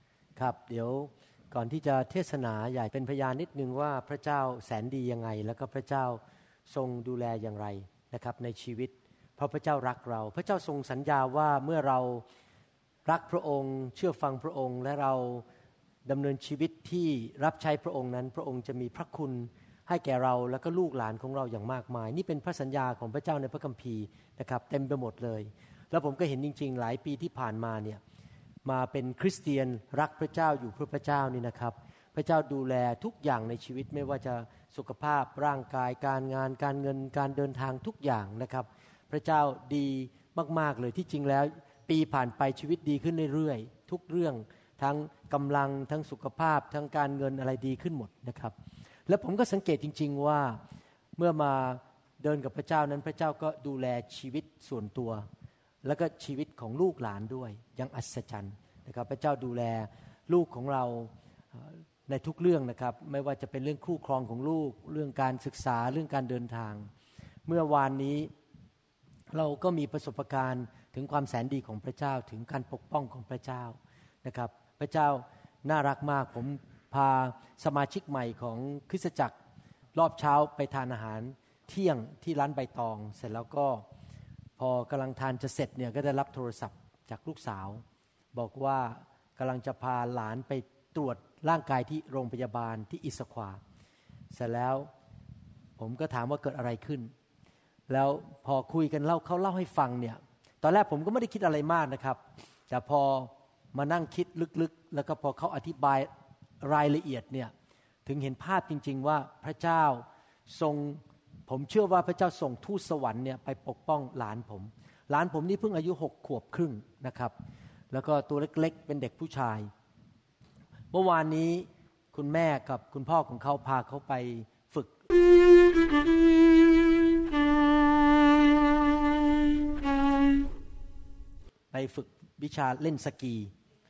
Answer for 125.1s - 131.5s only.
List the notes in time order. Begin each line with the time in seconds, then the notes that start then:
125.10 F4
125.73 E4
125.90 D4
126.05 E4
127.30 D4
129.82 C#4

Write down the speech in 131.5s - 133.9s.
ไปฝึกวิชาเล่นสกี